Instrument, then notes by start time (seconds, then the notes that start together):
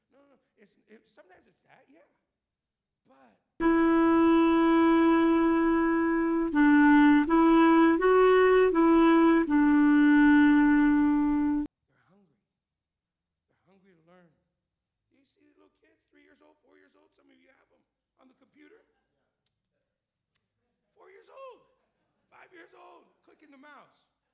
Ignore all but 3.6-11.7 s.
clarinet
3.60 E4
6.52 D4
7.27 E4
7.98 F#4
8.71 E4
9.47 D4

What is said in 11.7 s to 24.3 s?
they're hungry. They're hungry to learn. You see the little kids, three years old, four years old? Some of you have them on the computer. Four years old, five years old, clicking the mouse,